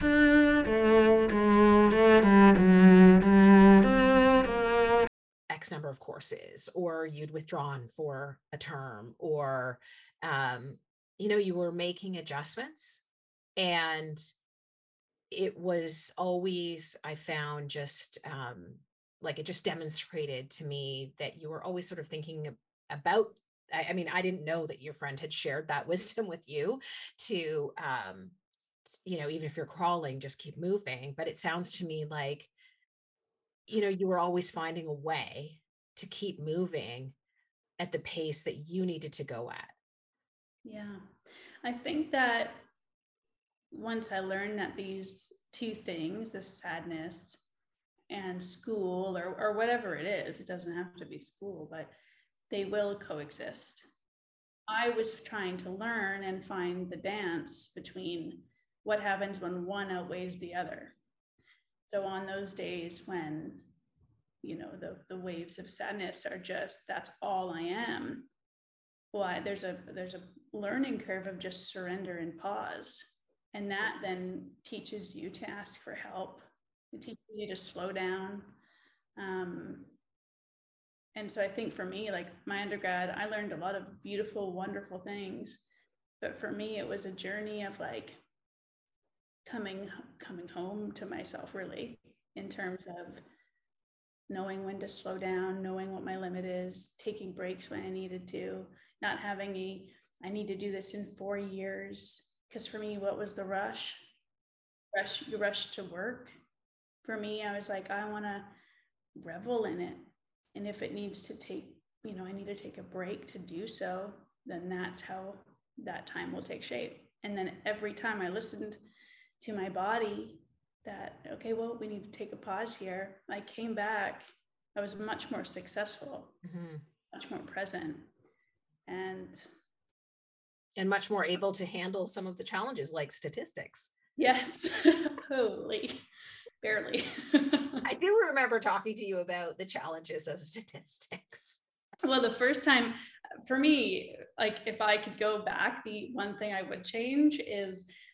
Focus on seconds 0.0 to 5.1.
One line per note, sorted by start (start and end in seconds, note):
0.01 0.64 D4
0.65 1.29 A3
1.31 1.91 G#3
1.91 2.22 A3
2.22 2.54 G3
2.57 3.21 F#3
3.21 3.83 G3
3.83 4.44 C4
4.44 5.07 A#3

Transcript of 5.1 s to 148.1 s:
X number of courses, or you'd withdrawn for a term, or, um, you know, you were making adjustments. And it was always, I found just um, like it just demonstrated to me that you were always sort of thinking about. I, I mean, I didn't know that your friend had shared that wisdom with you to, um, you know, even if you're crawling, just keep moving. But it sounds to me like you know, you were always finding a way to keep moving at the pace that you needed to go at. Yeah. I think that once I learned that these two things, the sadness and school or, or whatever it is, it doesn't have to be school, but they will coexist. I was trying to learn and find the dance between what happens when one outweighs the other. So on those days when, you know, the, the waves of sadness are just, that's all I am. Why there's a there's a learning curve of just surrender and pause. And that then teaches you to ask for help. It teaches you to slow down. Um, and so I think for me, like my undergrad, I learned a lot of beautiful, wonderful things. But for me, it was a journey of like coming coming home to myself really in terms of knowing when to slow down knowing what my limit is taking breaks when i needed to not having a i need to do this in four years. Because for me what was the rush? Rush you rush to work? For me i was like i want to revel in it. And if it needs to take you know i need to take a break to do so then that's how that time will take shape. And then every time i listened to my body that okay well we need to take a pause here i came back I was much more successful, mm-hmm. much more present, and and much more able to handle some of the challenges like statistics. Yes, holy, barely. I do remember talking to you about the challenges of statistics. Well, the first time for me, like if I could go back, the one thing I would change is